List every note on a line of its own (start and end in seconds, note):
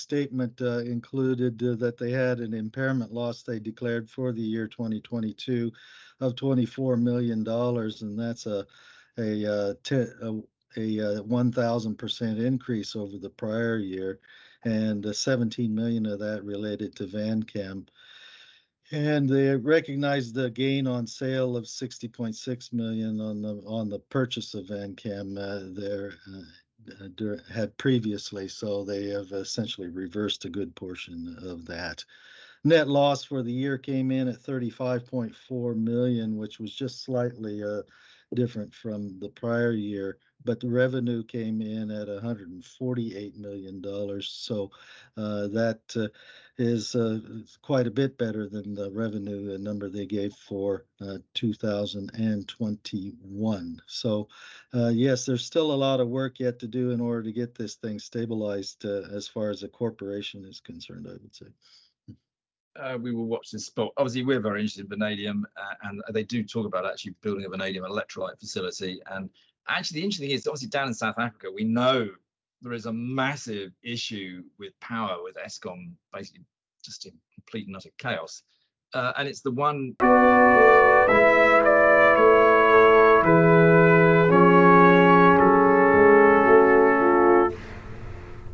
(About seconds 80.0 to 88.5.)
80.00 80.54 B3
80.00 81.07 F#4
80.00 82.69 B4
80.00 81.08 D5
80.54 81.08 A3
81.08 82.16 G#3
81.08 84.27 E4
81.08 81.61 E5
81.64 82.15 D5
82.15 83.23 A3
82.15 83.23 C#5
82.69 83.23 A4
83.23 84.30 E3
83.23 86.42 G#4
83.23 84.31 B4
84.27 85.37 F3
84.27 87.49 C#4
84.27 85.38 C#5
85.39 85.92 F#3
85.39 87.53 A4
85.93 86.45 G#3
86.42 87.52 A3
86.42 86.96 F#4
87.00 87.53 F4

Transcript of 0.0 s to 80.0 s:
statement uh, included uh, that they had an impairment loss they declared for the year 2022 of $24 million, and that's a a, uh, a, a, a 1,000% increase over the prior year, and uh, 17 million of that related to Vanchem. And they recognized the gain on sale of 60.6 million on the on the purchase of Vanchem uh, there, uh, uh, had previously, so they have essentially reversed a good portion of that. Net loss for the year came in at 35.4 million, which was just slightly uh, different from the prior year, but the revenue came in at 148 million dollars. So uh, that uh, is uh, quite a bit better than the revenue number they gave for uh, 2021. So uh, yes, there's still a lot of work yet to do in order to get this thing stabilized uh, as far as the corporation is concerned. I would say uh, we will watch this spot. Obviously, we're very interested in vanadium, uh, and they do talk about actually building a vanadium electrolyte facility. And actually, the interesting thing is, obviously, down in South Africa, we know there is a massive issue with power, with Eskom basically just in complete and utter chaos. Uh, and it's the one